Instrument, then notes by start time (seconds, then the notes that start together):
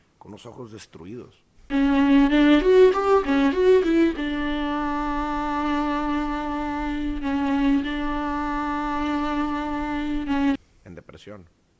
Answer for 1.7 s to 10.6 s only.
viola
1.70 C#4
2.30 D4
2.61 F#4
2.92 G4
3.25 C#4
3.52 F#4
3.83 E4
4.16 D4
7.22 C#4
7.83 D4
10.27 C#4